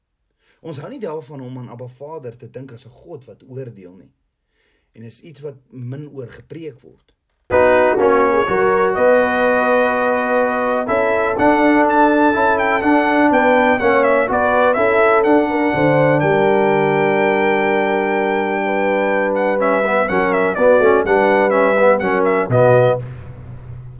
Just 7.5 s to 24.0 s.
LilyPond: <<
  \new Staff \with { instrumentName = "trumpet" } { \time 4/4 \tempo 4 = 124 b'4 cis''2 dis''4~ | dis''2. e''4 | fis''4 a''4. g''8 fis''4 | g''4 fis''8 e''8 d''4 e''4 |
fis''2 g''2~ | g''1~ | g''8 fis''8 e''4 fis''8 e''8 d''4 | fis''4 e''4 fis''8 e''8 dis''4 | }
  \new Staff \with { instrumentName = "horn" } { \time 4/4 fis'4.~ fis'16 gis'16 ais'4 b'4~ | b'2. a'4~ | a'1 | b'4 cis''4 b'4 a'4~ |
a'8 ais'8 c''4 ais'2~ | ais'2. b'4~ | b'2 ais'4 fis'4 | b'2 ais'4 fis'4 | }
  \new Staff \with { instrumentName = "trombone" } { \time 4/4 dis'4 cis'4 fis'2~ | fis'2. e'4 | d'2 e'4 d'4~ | d'4 cis'4 fis'4 e'4 |
d'1~ | d'1~ | d'4 cis'8 b8 cis'4 b8 cis'8 | d'4 cis'8 b8 cis'4 b4 | }
  \new Staff \with { instrumentName = "tuba" } { \time 4/4 b4 ais4 fis4 b4~ | b2. cis'4 | d'2 cis'4 d'4 | b4 ais4 b4 cis'4 |
d'4 d4 g2~ | g1~ | g2 fis4 b8 a8 | g2 fis4 b,4 | }
>>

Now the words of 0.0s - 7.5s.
Ons hou nie daarvan om aan Abba Vader te dink as 'n God wat oordeel nie. En is iets wat min oor gepreek word.